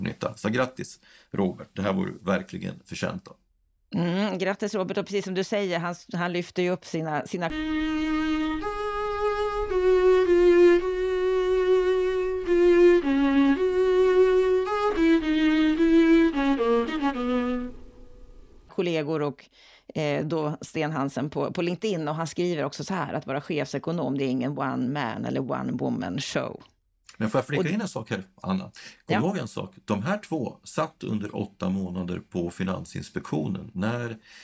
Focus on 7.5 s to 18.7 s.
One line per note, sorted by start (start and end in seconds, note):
7.50 8.60 D#4
8.61 9.70 G#4
9.70 10.25 F#4
10.25 10.79 F4
10.79 12.44 F#4
12.46 13.01 F4
13.02 13.56 C#4
13.56 14.66 F#4
14.66 14.93 G#4
14.96 15.21 E4
15.21 15.76 D#4
15.77 16.32 E4
16.33 16.57 C#4
16.57 16.85 A#3
16.88 17.00 D#4
17.00 17.13 C#4
17.13 17.68 B3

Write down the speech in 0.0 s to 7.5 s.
nytta. Så grattis Robert, det här var du verkligen förtjänt av. Mm, grattis Robert, och precis som du säger, han, han lyfter ju upp sina, sina